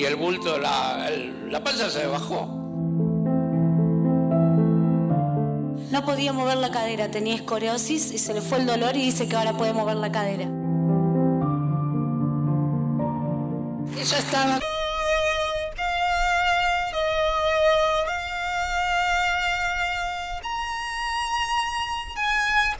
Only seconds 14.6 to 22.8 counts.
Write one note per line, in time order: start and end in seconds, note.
14.60 15.72 D#5
15.77 16.92 F5
16.92 18.07 D#5
18.07 20.40 F5
20.43 22.16 A#5
22.16 22.74 G#5